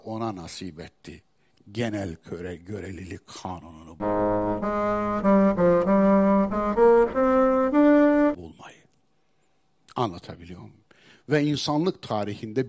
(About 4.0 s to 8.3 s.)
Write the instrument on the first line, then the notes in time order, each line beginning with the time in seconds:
bassoon
4.00 G#2
4.61 G#3
5.22 G3
5.56 F3
5.85 G3
6.50 G#3
6.75 A#3
7.14 C4
7.71 D4